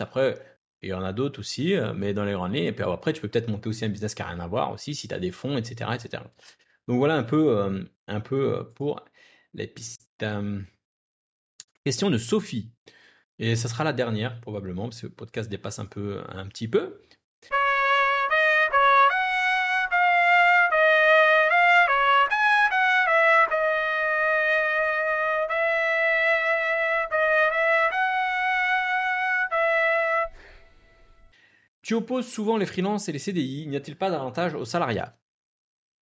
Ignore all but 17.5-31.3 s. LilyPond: \new Staff \with { instrumentName = "trumpet" } { \time 4/4 \tempo 4 = 150 cis''2 dis''4 cis''4 | fis''2 f''2 | dis''2 f''4 cis''4 | gis''4 fis''4 e''4 dis''4~ |
dis''1 | e''1 | dis''4 e''4 fis''2~ | fis''2 e''2 | }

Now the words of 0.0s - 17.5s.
Après, il y en a d'autres aussi, mais dans les grandes lignes. Et puis après, tu peux peut-être monter aussi un business qui n'a rien à voir aussi, si tu as des fonds, etc., etc. Donc voilà un peu, un peu pour pistes. Question de Sophie. Et ça sera la dernière, probablement, parce que le podcast dépasse un peu, un petit peu.